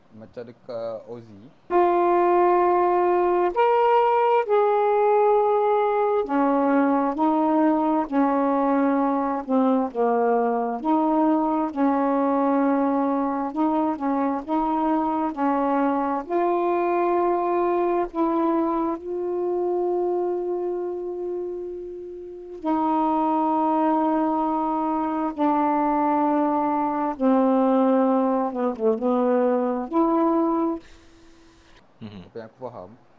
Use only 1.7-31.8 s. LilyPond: \new Staff \with { instrumentName = "saxophone" } { \time 4/4 \tempo 4 = 66 f'2 ais'4 gis'4~ | gis'4 cis'4 dis'4 cis'4~ | cis'8 c'8 ais4 dis'4 cis'4~ | cis'4 dis'8 cis'8 dis'4 cis'4 |
f'2 e'4 f'4~ | f'2. dis'4~ | dis'2 d'2 | c'4. b16 a16 b4 e'4 | }